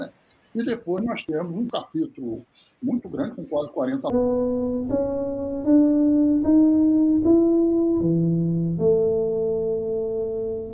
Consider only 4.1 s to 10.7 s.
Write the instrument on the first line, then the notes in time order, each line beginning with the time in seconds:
tuba
4.10 B3
4.89 C#4
5.64 D4
6.44 D#4
7.24 E4
8.00 E3
8.78 A3